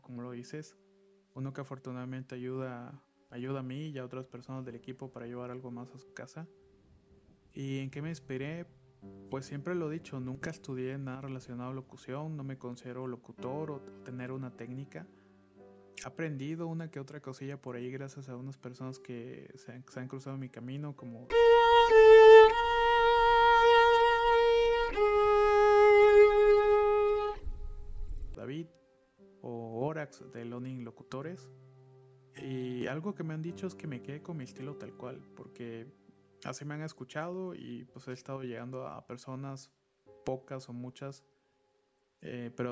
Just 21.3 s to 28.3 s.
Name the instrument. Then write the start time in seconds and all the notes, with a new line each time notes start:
violin
21.30 A#4
21.90 A4
22.50 A#4
24.94 G#4